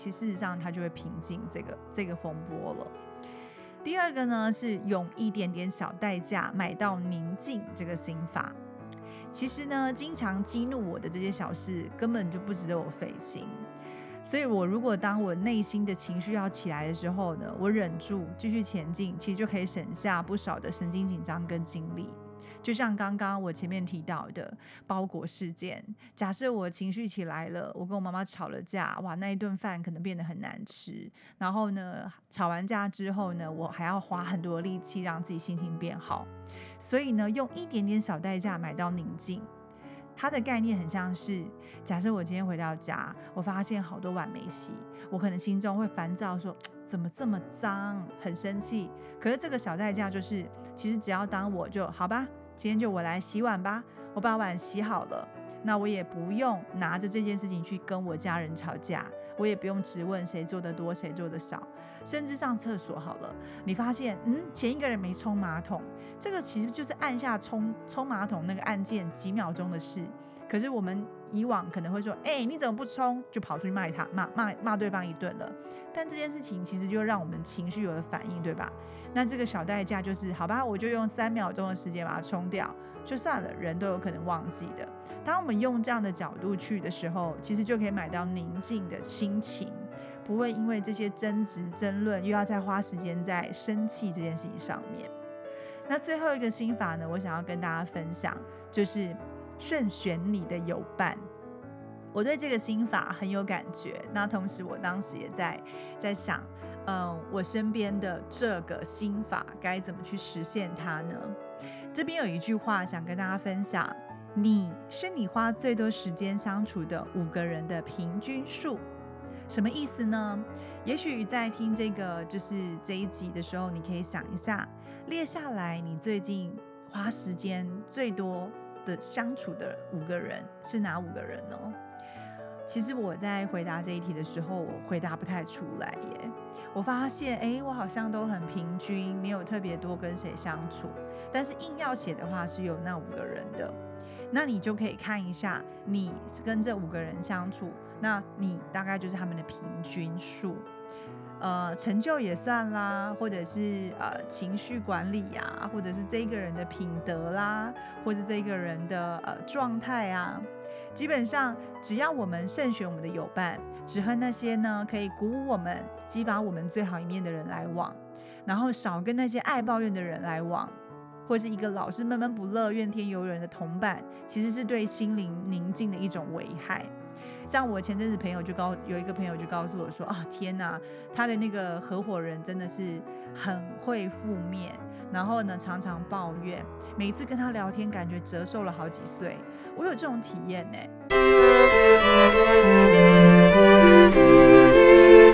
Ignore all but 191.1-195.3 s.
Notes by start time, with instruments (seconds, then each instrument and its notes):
191.10 cello C4, viola G4, violin C5 E5
191.38 cello B3
191.71 cello A3, viola A4
191.99 cello G#3, viola B4, violin D5
192.31 cello A3, viola A4, violin C5
192.62 cello G3
192.90 cello F3, violin D5
193.50 cello G3, viola G4, violin B4
193.81 viola F4
194.13 cello C3, viola E4, violin G4 C5
194.72 cello A3, viola F4, violin A4